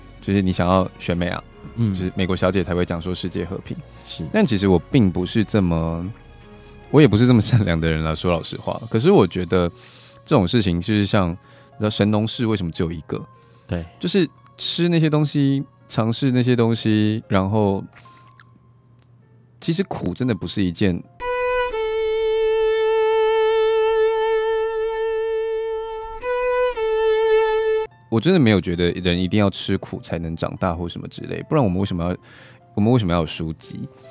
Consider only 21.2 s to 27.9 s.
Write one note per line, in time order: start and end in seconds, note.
21.20 21.71 B4
21.71 26.20 A4
26.21 26.74 B4
26.74 27.86 A4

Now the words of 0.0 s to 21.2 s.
就是你想要选美啊。嗯，就是美国小姐才会讲说世界和平，是。但其实我并不是这么，我也不是这么善良的人了。说老实话，可是我觉得这种事情就是像，你知道神农氏为什么只有一个？对，就是吃那些东西，尝试那些东西，然后其实苦真的不是一件，